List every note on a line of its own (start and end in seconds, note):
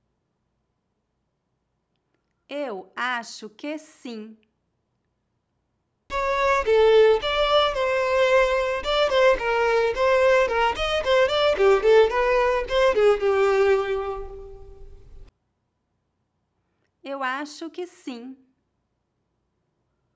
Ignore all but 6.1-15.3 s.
6.10 6.65 C#5
6.65 7.20 A4
7.22 7.74 D5
7.74 8.83 C5
8.83 9.09 D5
9.09 9.36 C5
9.39 9.93 A#4
9.95 10.48 C5
10.48 10.75 A#4
10.76 11.03 D#5
11.04 11.28 C5
11.28 11.55 D5
11.57 11.82 G4
11.82 12.10 A4
12.10 12.64 B4
12.69 12.94 C5
12.94 13.20 G#4
13.20 14.29 G4